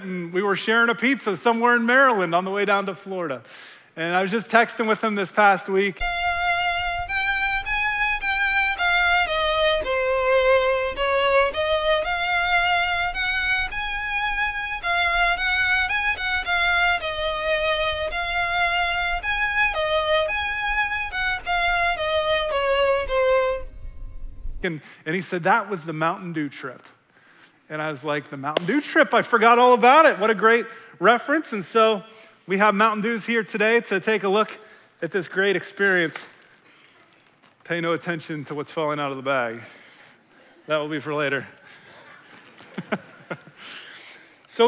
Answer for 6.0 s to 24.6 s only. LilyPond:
\new Staff \with { instrumentName = "violin" } { \time 4/4 \tempo 4 = 109 f''2 g''4 gis''4 | g''4 f''4 dis''4 c''4~ | c''4 cis''4 dis''4 f''4~ | f''4 fis''4 gis''2 |
f''4 fis''4 gis''8 fis''8 f''4 | dis''2 f''2 | gis''4 dis''4 gis''4. fis''8 | f''4 dis''4 cis''4 c''4 | }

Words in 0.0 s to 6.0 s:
and we were sharing a pizza somewhere in Maryland on the way down to Florida. And I was just texting with him this past week,